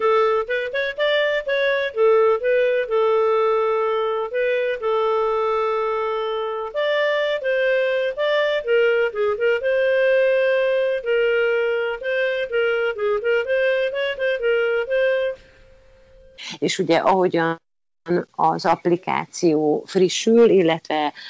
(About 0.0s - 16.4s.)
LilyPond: \new Staff \with { instrumentName = "clarinet" } { \time 4/4 \tempo 4 = 125 a'4 b'8 cis''8 d''4 cis''4 | a'4 b'4 a'2~ | a'4 b'4 a'2~ | a'2 d''4. c''8~ |
c''4 d''4 ais'4 gis'8 ais'8 | c''2. ais'4~ | ais'4 c''4 ais'4 gis'8 ais'8 | c''4 cis''8 c''8 ais'4 c''4 | }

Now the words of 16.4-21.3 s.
És ugye ahogyan az applikáció frissül, illetve